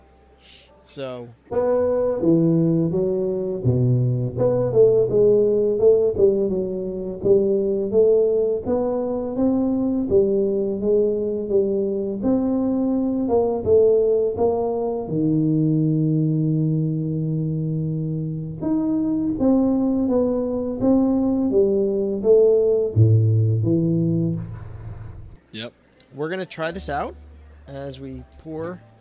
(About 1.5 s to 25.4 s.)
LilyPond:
\new Staff \with { instrumentName = "tuba" } { \time 4/4 \tempo 4 = 84 b4 e4 fis4 b,4 | b8 a8 gis4 a8 g8 fis4 | g4 a4 b4 c'4 | g4 gis4 g4 c'4~ |
c'8 ais8 a4 ais4 dis4~ | dis1 | dis'4 c'4 b4 c'4 | g4 a4 a,4 e4 | }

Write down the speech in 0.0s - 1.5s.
So